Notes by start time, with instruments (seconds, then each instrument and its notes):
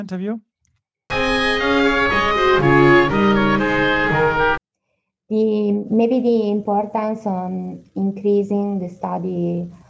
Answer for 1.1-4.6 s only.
1.10 double bass C4, viola G#4, oboe D#5 G#5
1.59 double bass C#4, oboe F5
1.84 oboe C#5
2.10 double bass G#3, oboe D#5
2.35 viola F#4, oboe C5
2.58 double bass C#3, viola F4, oboe C#5
2.64 oboe G#4
3.08 double bass G3, viola D#4, oboe A#4 D#5
3.34 oboe C#5
3.58 double bass G#3, oboe G#4 C5
4.09 double bass D#3, oboe A#4
4.38 oboe G4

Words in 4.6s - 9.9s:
The, maybe the importance on increasing the study